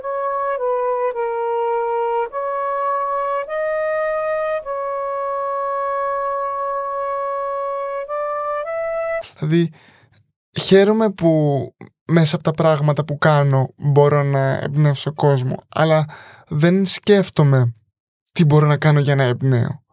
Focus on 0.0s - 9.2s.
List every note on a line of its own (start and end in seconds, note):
0.00 0.57 C#5
0.57 1.12 B4
1.12 2.28 A#4
2.30 3.45 C#5
3.46 4.62 D#5
4.62 8.07 C#5
8.07 8.64 D5
8.64 9.22 E5